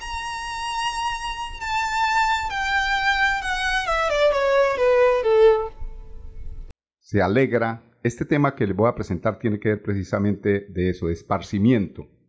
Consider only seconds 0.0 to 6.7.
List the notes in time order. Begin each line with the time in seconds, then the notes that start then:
0.00 A#5
1.60 A5
2.50 G5
3.41 F#5
3.86 E5
4.09 D5
4.32 C#5
4.77 B4
5.22 A4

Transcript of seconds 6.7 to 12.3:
se alegra. Este tema que les voy a presentar tiene que ver precisamente de eso, de esparcimiento,